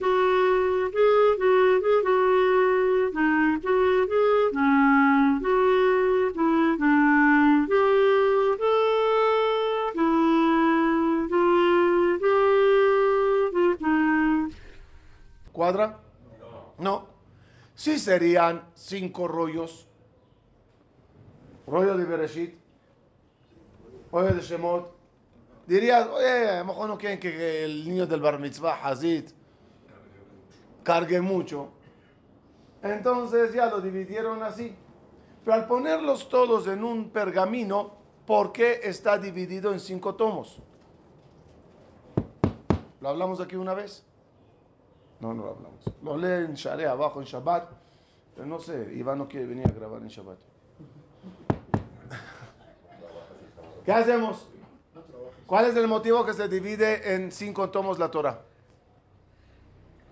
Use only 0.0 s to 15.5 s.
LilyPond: \new Staff \with { instrumentName = "clarinet" } { \time 4/4 \tempo 4 = 133 fis'2 gis'4 fis'4 | gis'8 fis'2~ fis'8 dis'4 | fis'4 gis'4 cis'2 | fis'2 e'4 d'4~ |
d'4 g'2 a'4~ | a'2 e'2~ | e'4 f'2 g'4~ | g'2 f'8 dis'4. | }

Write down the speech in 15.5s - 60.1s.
¿Cuadra? No. Sí serían cinco rollos. Rollo de Bereshit, rollo de Shemot. Dirías, oye, a lo mejor no quieren que el niño del bar mitzvah, Hazit, cargue mucho. Entonces ya lo dividieron así. Pero al ponerlos todos en un pergamino, ¿por qué está dividido en cinco tomos? ¿Lo hablamos aquí una vez? No, no lo hablamos. Lo lee en Share abajo en Shabbat. Pero no sé, Iván no quiere venir a grabar en Shabbat. ¿Qué hacemos? ¿Cuál es el motivo que se divide en cinco tomos la Torah?